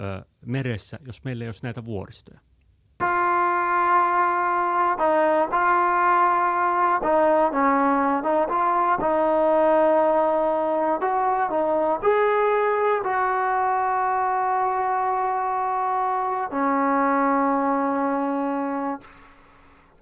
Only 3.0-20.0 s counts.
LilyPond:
\new Staff \with { instrumentName = "trombone" } { \time 4/4 \tempo 4 = 120 f'1 | dis'4 f'2. | dis'4 cis'4. dis'8 f'4 | dis'1 |
fis'4 dis'4 gis'2 | fis'1~ | fis'2. cis'4~ | cis'1 | }